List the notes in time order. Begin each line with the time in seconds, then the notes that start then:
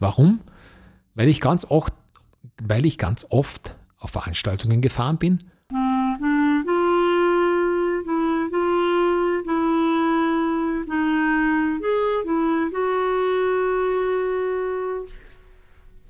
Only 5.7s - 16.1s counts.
5.70 C4
6.18 D4
6.64 F4
8.04 E4
8.50 F4
9.44 E4
10.86 D#4
11.80 G#4
12.24 E4
12.71 F#4